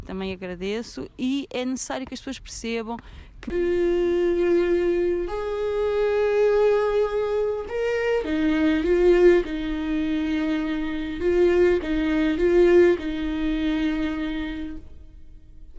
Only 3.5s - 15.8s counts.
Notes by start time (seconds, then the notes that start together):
3.50 F4
5.27 G#4
7.68 A#4
8.24 D#4
8.84 F4
9.44 D#4
11.20 F4
11.82 D#4
12.37 F4
12.98 D#4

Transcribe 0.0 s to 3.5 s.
que também agradeço, e é necessário que as pessoas percebam que